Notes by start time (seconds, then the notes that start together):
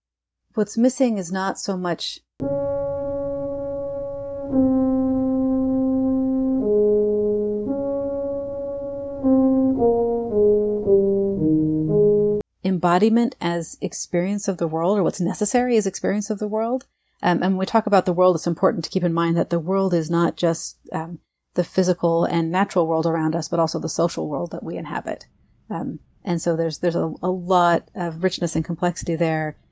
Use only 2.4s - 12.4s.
2.40 C#4
4.52 C4
6.60 G#3
7.65 C#4
9.22 C4
9.78 A#3
10.29 G#3
10.85 G3
11.37 D#3
11.88 G#3